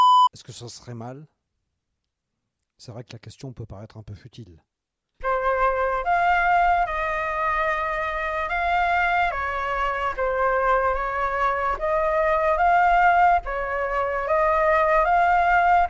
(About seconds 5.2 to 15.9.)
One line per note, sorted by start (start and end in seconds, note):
5.22 6.04 C5
6.04 6.86 F5
6.86 8.49 D#5
8.49 9.31 F5
9.31 10.13 C#5
10.17 10.94 C5
10.94 11.76 C#5
11.78 12.57 D#5
12.57 13.39 F5
13.45 14.27 C#5
14.27 15.04 D#5
15.04 15.87 F5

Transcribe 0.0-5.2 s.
Est-ce que ça serait mal? C'est vrai que la question peut paraître un peu futile.